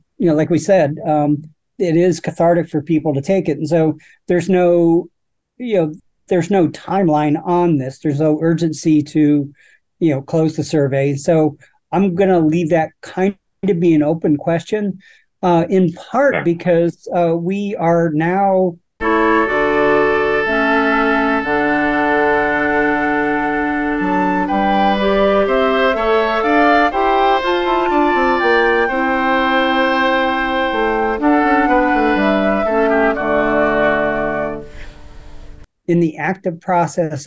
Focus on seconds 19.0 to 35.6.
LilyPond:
<<
  \new Staff \with { instrumentName = "flute" } { \time 4/4 \tempo 4 = 123 cis''4 d''2 e''4~ | e''4 fis''2.~ | fis''2~ fis''16 a''4 g''8.~ | g''16 d''4 e''2 f''8.~ |
f''16 g''4 a''2 g''8.~ | g''1~ | g''4 fis''2 e''4~ | e''4 d''2. | }
  \new Staff \with { instrumentName = "oboe" } { \time 4/4 a'1~ | a'1~ | a'2.~ a'16 b'8.~ | b'4~ b'16 c''4 cis''4 d''8.~ |
d''16 c''2 d''4.~ d''16~ | d''16 c''2.~ c''8.~ | c''4 a'4 b'2 | a'8 g'8 fis'2. | }
  \new Staff \with { instrumentName = "clarinet" } { \time 4/4 e'4 fis'2 cis'4~ | cis'4 d'2.~ | d'1~ | d'16 g'2 a'4.~ a'16~ |
a'16 g'4 f'2~ f'8.~ | f'16 e'2.~ e'8.~ | e'4 d'2. | cis'4 a2. | }
  \new Staff \with { instrumentName = "bassoon" } { \time 4/4 a4 d2 a4~ | a4 d2.~ | d2~ d16 fis4 g8.~ | g4~ g16 c'4 a4 d'8.~ |
d'16 e'4 f'8 e'8 d'8 c'8 ais8.~ | ais16 c'2.~ c'8. | a4 d'8 cis'8 b8 a8 g4 | a4 d2. | }
>>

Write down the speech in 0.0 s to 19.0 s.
you know, like we said, um, it is cathartic for people to take it, and so there's no, you know, there's no timeline on this. There's no urgency to, you know, close the survey. So I'm going to leave that kind of be an open question, uh, in part because uh, we are now